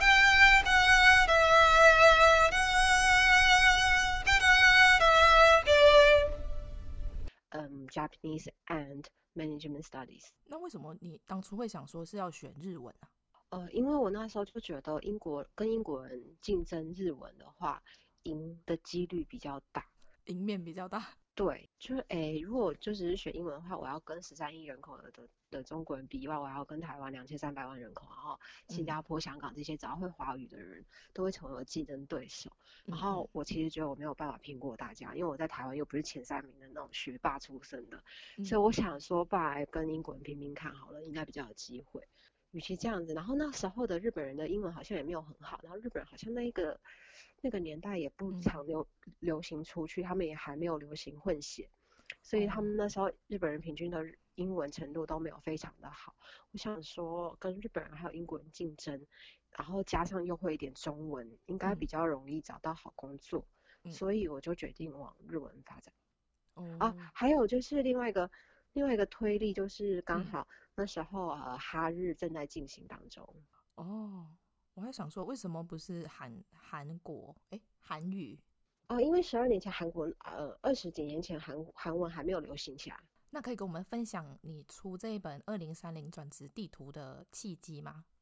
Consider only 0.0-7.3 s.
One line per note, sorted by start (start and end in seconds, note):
0.00 0.62 G5
0.65 1.27 F#5
1.27 2.51 E5
2.51 4.22 F#5
4.26 4.39 G5
4.39 5.00 F#5
5.00 5.62 E5
5.66 6.28 D5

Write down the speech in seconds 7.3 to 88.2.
嗯，Japanese and Management Studies。那为什么你当初会想说是要选日文啊？呃，因为我那时候就觉得英国跟英国人竞争日文的话。赢的几率比较大，赢面比较大。对，就是诶，如果就只是学英文的话，我要跟十三亿人口的的的中国人比以外，我还要跟台湾两千三百万人口，然后新加坡、香港这些只要会华语的人都会成为我竞争对手。然后我其实觉得我没有办法拼过大家，因为我在台湾又不是前三名的那种学霸出身的，所以我想说，不然跟英国人拼拼看好了，应该比较有机会。与其这样子，然后那时候的日本人的英文好像也没有很好，然后日本人好像那一个那个年代也不常流、嗯、流行出去，他们也还没有流行混血，所以他们那时候日本人平均的英文程度都没有非常的好。我想说，跟日本人还有英国人竞争，然后加上又会一点中文，应该比较容易找到好工作，嗯、所以我就决定往日文发展。嗯、啊，还有就是另外一个。另外一个推力就是刚好那时候呃哈日正在进行当中哦，我还想说为什么不是韩韩国哎韩语哦，因为十二年前韩国呃二十几年前韩韩文还没有流行起来。那可以跟我们分享你出这一本二零三零转职地图的契机吗？